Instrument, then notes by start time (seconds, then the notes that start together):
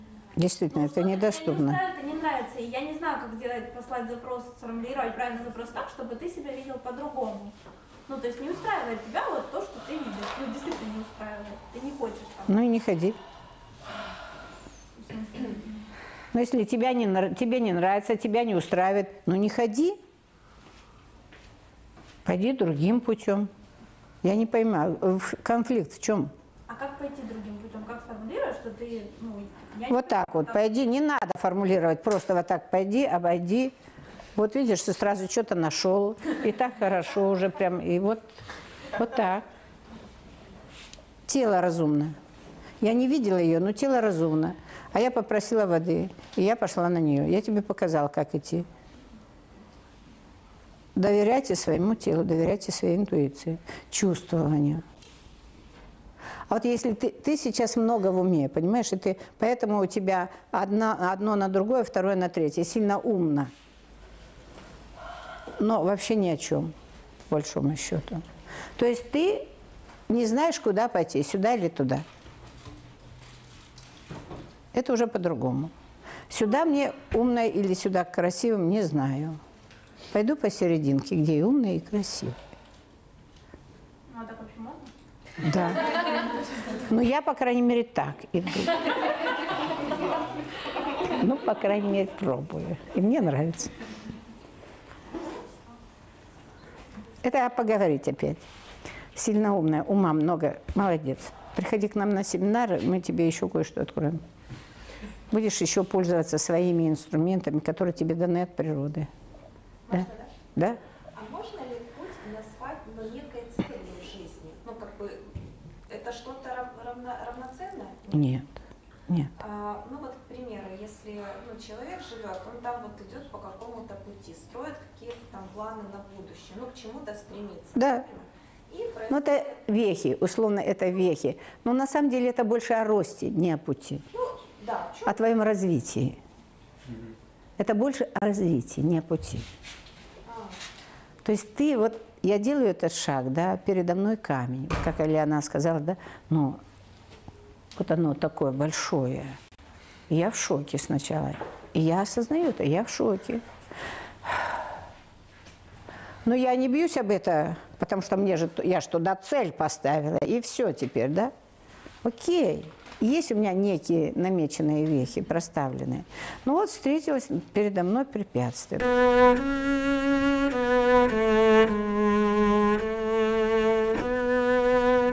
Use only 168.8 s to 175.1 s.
cello
168.80 B3
169.37 C#4
170.51 B3
171.10 A3
171.67 G#3
172.79 A3
174.00 B3